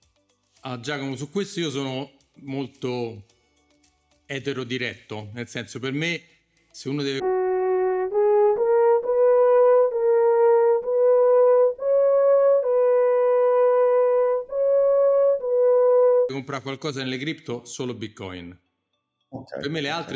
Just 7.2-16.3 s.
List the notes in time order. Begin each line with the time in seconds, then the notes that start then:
7.20 F#4
8.11 G#4
8.56 A#4
9.03 B4
9.91 A#4
10.82 B4
11.78 C#5
12.63 B4
14.49 C#5
15.40 B4